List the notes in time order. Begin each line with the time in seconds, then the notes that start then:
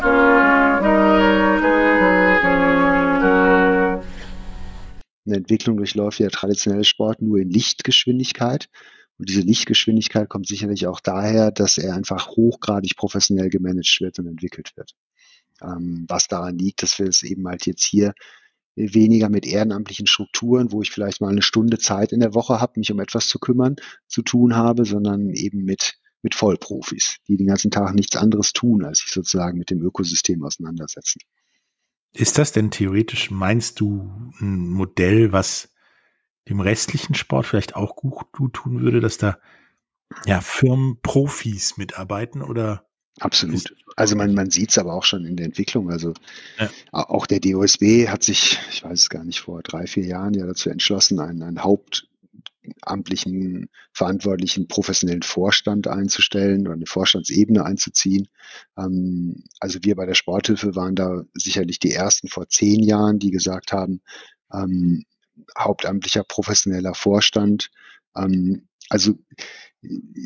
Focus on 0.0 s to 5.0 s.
0.00 A#3 C#4 F4 C#5
0.42 G#3
0.79 G3 D#4 A#4 D#5
1.19 C#5
1.61 G#3 G#4 B4
1.98 F#3
2.40 F3 C#4 C#5
3.20 F#3 F#4 A#4